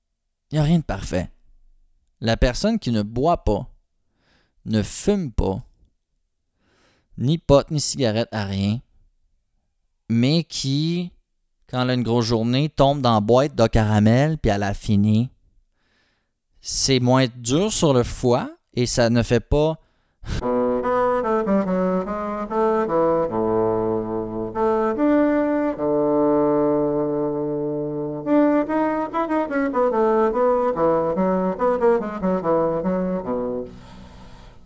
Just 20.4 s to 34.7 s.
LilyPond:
\new Staff \with { instrumentName = "bassoon" } { \time 4/4 \tempo 4 = 145 b,4 b4 a8 g8 fis4 | gis4 a4 e4 a,4~ | a,2 a4 d'4~ | d'4 d2.~ |
d2. d'4 | dis'4 e'8 dis'8 cis'8 b8 a4 | b4 e4 fis4 b8 ais8 | gis8 fis8 e4 fis4 b,4 | }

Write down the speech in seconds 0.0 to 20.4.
il n'y a rien de parfait. La personne qui ne boit pas, ne fume pas, ni pote, ni cigarette, à rien, mais qui, quand elle a une grosse journée, tombe dans la boîte de caramel, puis elle a fini. C'est moins dur sur le foie et ça ne fait pas